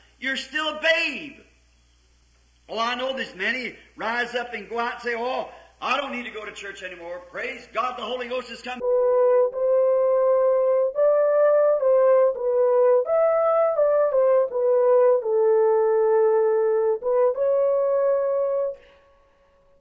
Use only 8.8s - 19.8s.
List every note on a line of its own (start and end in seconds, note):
8.80 9.51 B4
9.52 10.94 C5
10.94 11.80 D5
11.80 12.33 C5
12.35 13.05 B4
13.05 13.76 E5
13.76 14.12 D5
14.12 14.48 C5
14.50 15.22 B4
15.22 17.00 A4
17.01 17.34 B4
17.34 18.77 C#5